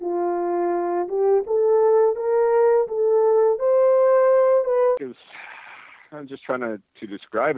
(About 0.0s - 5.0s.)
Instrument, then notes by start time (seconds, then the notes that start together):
horn
0.00 F4
1.08 G4
1.46 A4
2.16 A#4
2.87 A4
3.58 C5
4.64 B4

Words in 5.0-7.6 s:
is I'm just trying to to describe